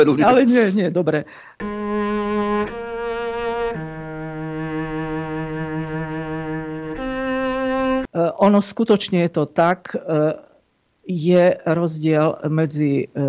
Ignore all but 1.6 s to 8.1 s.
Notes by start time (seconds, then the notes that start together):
1.60 G#3
2.68 A#3
3.74 D#3
6.96 C4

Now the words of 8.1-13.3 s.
ono skutočne je to tak, e, je rozdiel medzi e,